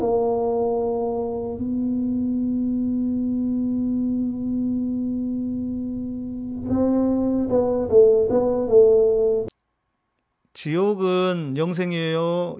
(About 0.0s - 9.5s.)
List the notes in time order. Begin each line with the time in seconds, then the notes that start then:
0.00 A#3
1.58 B3
6.69 C4
7.49 B3
7.89 A3
8.29 B3
8.67 A3